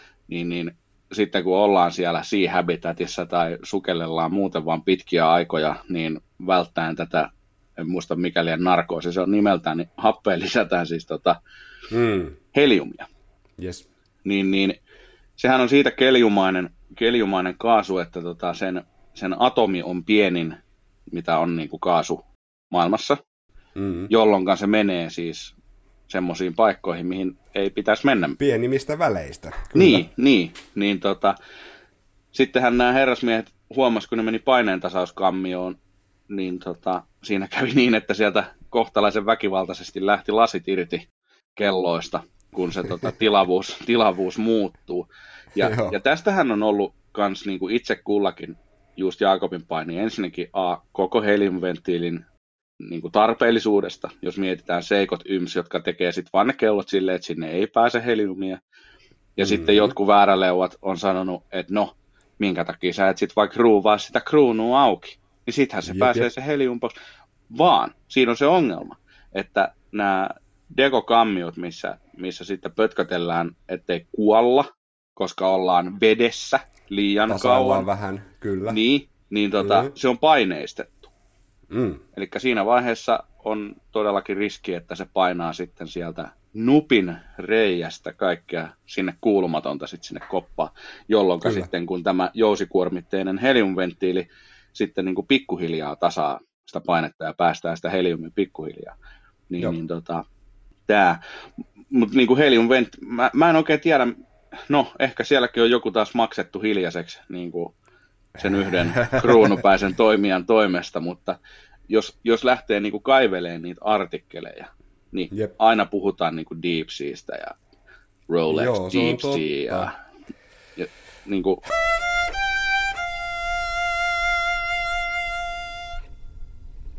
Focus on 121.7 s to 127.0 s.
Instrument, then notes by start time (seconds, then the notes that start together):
violin
121.70 E5
121.99 F5
122.33 G5
122.96 F5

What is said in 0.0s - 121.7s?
niin, niin sitten kun ollaan siellä Sea Habitatissa tai sukellellaan muuten vaan pitkiä aikoja, niin välttäen tätä, en muista mikä liian narkoosi se on nimeltään, niin happeen lisätään siis tota mm. heliumia. Yes. Niin, niin sehän on siitä keljumainen, keljumainen kaasu, että tota sen, sen atomi on pienin, mitä on niin kuin kaasu maailmassa, mm. jolloin se menee siis semmoisiin paikkoihin, mihin ei pitäisi mennä. Pienimmistä väleistä. Kyllä. Niin, niin, niin tota, sittenhän nämä herrasmiehet huomasivat, kun ne meni paineentasauskammioon, niin tota, siinä kävi niin, että sieltä kohtalaisen väkivaltaisesti lähti lasit irti kelloista, kun se tota, tilavuus, tilavuus muuttuu. Ja, ja tästähän on ollut kans niinku itse kullakin just Jaakobin paini. Ensinnäkin A, koko heliumventtiilin niin kuin tarpeellisuudesta, jos mietitään seikot yms, jotka tekee sitten vaan ne kellot silleen, että sinne ei pääse heliumia. Ja mm-hmm. sitten jotkut vääräleuat on sanonut, että no, minkä takia sä et sitten vaikka ruuvaa sitä kruunua auki, niin sittenhän se jep, pääsee se helium pois. Vaan siinä on se ongelma, että nämä dekokammiot, missä, missä sitten pötkötellään, ettei kuolla, koska ollaan vedessä liian Tasaillaan kauan. vähän, kyllä. Niin, niin tota, mm. se on paineistettu. Mm. Eli siinä vaiheessa on todellakin riski, että se painaa sitten sieltä nupin reijästä kaikkea sinne kuulumatonta sitten sinne koppaan, jolloin Kyllä. sitten kun tämä jousikuormitteinen heliumventtiili sitten niin kuin pikkuhiljaa tasaa sitä painetta ja päästää sitä heliumia pikkuhiljaa, niin, niin tota, tämä, mutta niin kuin heliumvent, mä, mä en oikein tiedä, no ehkä sielläkin on joku taas maksettu hiljaiseksi, niin kuin sen yhden kruunupäisen toimijan toimesta, mutta jos, jos lähtee niin kuin kaivelemaan niitä artikkeleja, niin Jep. aina puhutaan niin kuin Deep Seasta ja Rolex Joo, Deep Sea ja, ja niin kuin...